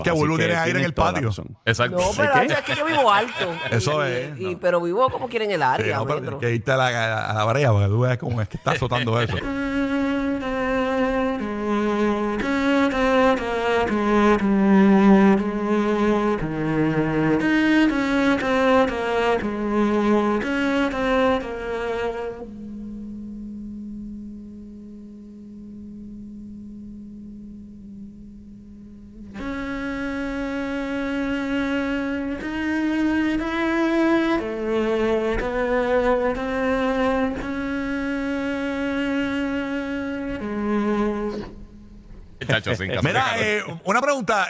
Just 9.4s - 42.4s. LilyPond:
\new Staff \with { instrumentName = "cello" } { \time 4/4 \tempo 4 = 60 cis'4 c'4 gis4 cis'8 c'8 | ais8 gis8 g4 gis4 dis4 | dis'8 cis'8 c'8 ais8 gis4 cis'8 c'8 | ais4 gis2.~ |
gis1 | cis'2. dis'4 | e'4 a4 b4 c'4 | cis'2. gis4 | }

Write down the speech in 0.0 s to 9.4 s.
Es que Así Bulu tiene aire en tienes el toda la patio. razón. Exacto. No, pero ¿Qué? es que yo vivo alto. Eso Y- es, y- no. pero vivo como quiera en el Sí, área. no, pero metro. que irte a la, a la brea para que tú veas cómo es que está azotando eso.